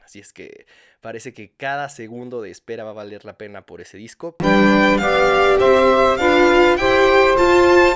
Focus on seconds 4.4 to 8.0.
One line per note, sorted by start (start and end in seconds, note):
4.40 4.99 G3
4.40 5.01 D4
4.40 5.00 B4
4.40 4.97 G5
4.97 5.58 B3
4.97 6.20 G4
4.97 5.59 D5
4.97 5.57 F5
5.59 6.18 C4
5.59 6.18 C5
5.59 6.17 E5
6.17 6.76 D4
6.17 6.79 F4
6.17 6.78 B4
6.17 6.76 F5
6.76 7.35 E4
6.76 7.36 G4
6.76 7.95 C5
6.76 7.35 G5
7.36 7.95 F4
7.36 7.95 A5